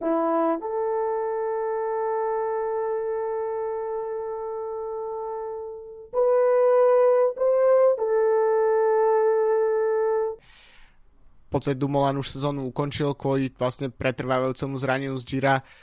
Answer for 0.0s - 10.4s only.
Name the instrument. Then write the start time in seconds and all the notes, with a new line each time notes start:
horn
0.01 E4
0.60 A4
6.13 B4
7.36 C5
7.97 A4